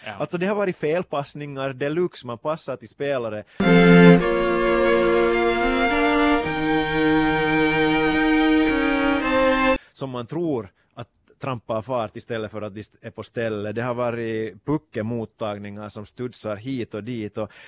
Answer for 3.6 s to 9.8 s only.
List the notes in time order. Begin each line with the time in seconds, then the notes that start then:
3.60 F3 C4 A4 F5
4.19 A#3 F4 C#5
5.32 F5
5.61 C4
5.88 D4 A#4
6.41 D#3 D#4 G5
8.12 D#4
8.69 C#4
9.20 C4 C5 A5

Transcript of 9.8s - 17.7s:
som man tror att trampar fart istället för att de är på stället. Det har varit puckemottagningar som studsar hit och dit och